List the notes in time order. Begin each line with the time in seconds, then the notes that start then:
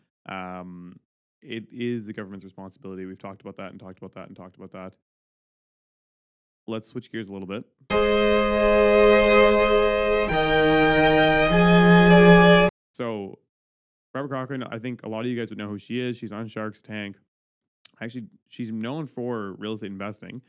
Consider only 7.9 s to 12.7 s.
7.90 G#3 G#4 C5 D#5
10.28 D#3 A#4 D#5 G5
11.49 F3 G#4 G#5
12.09 D5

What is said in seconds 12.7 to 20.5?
So, Barbara Corcoran, I think a lot of you guys would know who she is. She's on Shark's Tank. Actually, she's known for real estate investing.